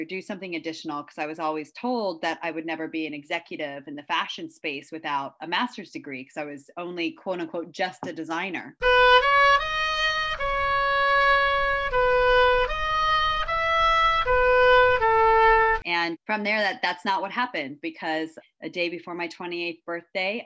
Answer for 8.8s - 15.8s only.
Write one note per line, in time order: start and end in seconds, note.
8.82 9.21 B4
9.21 9.59 C#5
9.59 10.37 D#5
10.38 11.91 C#5
11.91 12.67 B4
12.67 13.45 D#5
13.47 14.25 E5
14.25 14.99 B4
14.99 15.77 A4